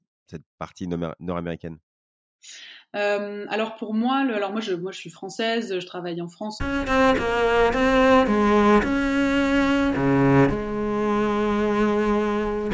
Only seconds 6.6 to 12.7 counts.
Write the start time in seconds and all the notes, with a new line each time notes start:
6.60 C#4
6.87 C4
7.18 A#3
7.73 C4
8.27 G#3
8.82 C#4
9.95 C#3
10.49 G#3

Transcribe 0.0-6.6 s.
cette partie nord-américaine? Euh, alors pour moi, alors moi je moi je suis française, je travaille en France,